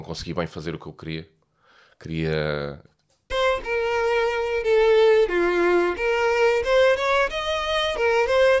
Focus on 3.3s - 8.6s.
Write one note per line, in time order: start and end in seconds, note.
3.30 3.61 C5
3.63 4.63 A#4
4.63 5.28 A4
5.28 5.95 F4
5.96 6.63 A#4
6.64 6.96 C5
6.96 7.29 C#5
7.30 7.96 D#5
7.96 8.27 A#4
8.27 8.60 C5